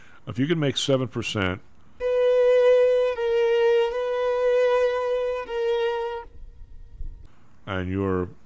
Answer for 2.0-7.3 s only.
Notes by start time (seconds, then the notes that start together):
2.00 B4
3.15 A#4
3.92 B4
5.46 A#4